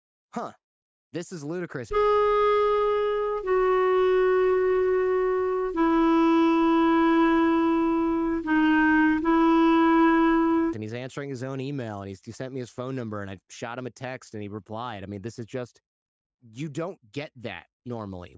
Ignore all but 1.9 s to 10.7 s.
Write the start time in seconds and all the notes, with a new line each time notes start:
1.91 G#4
3.43 F#4
5.74 E4
8.43 D#4
9.21 E4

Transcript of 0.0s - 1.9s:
huh, this is ludicrous.